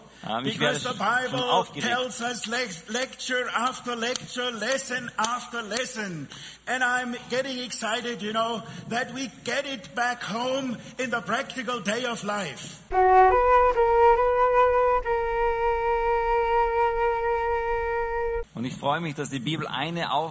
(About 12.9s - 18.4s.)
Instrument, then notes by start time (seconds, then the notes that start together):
flute
12.92 F#4
13.30 B4
13.75 A#4
14.16 B4
15.04 A#4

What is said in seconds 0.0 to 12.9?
because the Bible tells us lec- lecture after lecture, lesson after lesson. And I'm getting excited, you know, that we get it back home in the practical day of life.